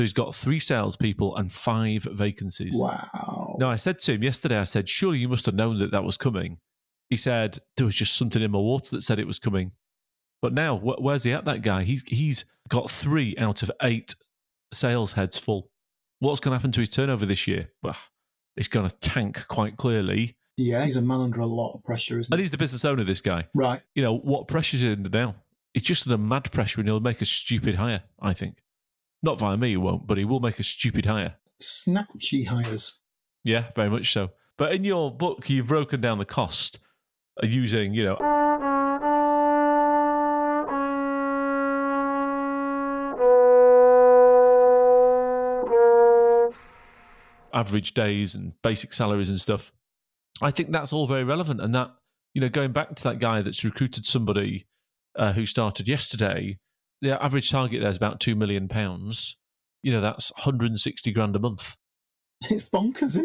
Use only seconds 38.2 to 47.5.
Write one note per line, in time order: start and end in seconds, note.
38.20 38.59 D4
38.59 39.00 C#4
39.00 40.67 D4
40.69 43.16 C#4
43.16 45.66 B3
45.68 46.51 A#3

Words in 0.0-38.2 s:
he's got three salespeople and five vacancies. Wow. Now I said to him yesterday, I said, surely you must have known that that was coming. He said, there was just something in my water that said it was coming. But now, wh- where's he at, that guy? He's, he's got three out of eight sales heads full. What's going to happen to his turnover this year? Well, it's going to tank quite clearly. Yeah, he's a man under a lot of pressure, isn't And he? he's the business owner, this guy. Right. You know, what pressure's he under now? It's just under mad pressure and he'll make a stupid hire, I think. Not via me, he won't, but he will make a stupid hire. Snatchy hires. Yeah, very much so. But in your book, you've broken down the cost using, you know,